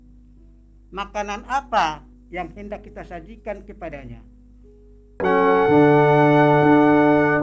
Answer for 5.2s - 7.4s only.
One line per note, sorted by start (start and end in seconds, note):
5.20 5.67 F#3
5.20 5.69 C#4
5.20 7.42 A4
5.20 7.42 F#5
5.67 6.60 D3
5.67 7.42 D4
6.62 7.42 D4